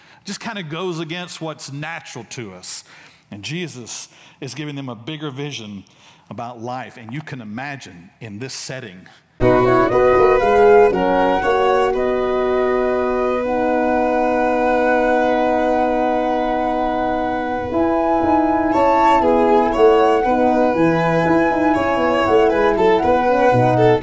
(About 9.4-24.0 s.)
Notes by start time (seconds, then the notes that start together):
9.40 B2 D#4 F#4 B4
9.65 E4 C#5
9.88 B3 F#4 B4 D#5
10.18 A#3
10.39 G#3 G#4 F5
10.90 F#3 C#4 A#4 F#5
11.41 A#3 F#4 C#5
11.93 B3 B4 D#5
13.42 D#4 F#5
17.72 E4 G#5
18.23 D#4
18.72 C#4 C#5 A5
19.21 B3 G#4 G#5
19.72 A3 C#5 F#5
20.24 B3 D#4 B4
20.74 E3 E4 G#5
21.26 E4
21.51 D#4
21.74 C#4 C#5
21.96 B3
22.25 A3 F#5
22.49 G#3 B4 G#5
22.76 F#3 A4 A5
22.97 B4 F#5
23.03 B3
23.27 C#4
23.50 B2 D#4
23.76 A4